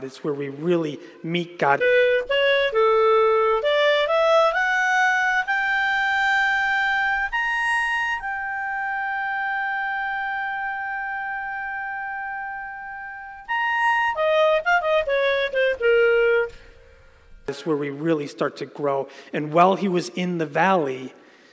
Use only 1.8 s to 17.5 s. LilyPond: \new Staff \with { instrumentName = "clarinet" } { \time 4/4 \tempo 4 = 131 b'4 cis''4 a'2 | d''4 e''4 fis''2 | g''1 | ais''2 g''2~ |
g''1~ | g''1~ | g''4. ais''4. dis''4 | f''8 dis''8 cis''4 c''8 ais'4. | }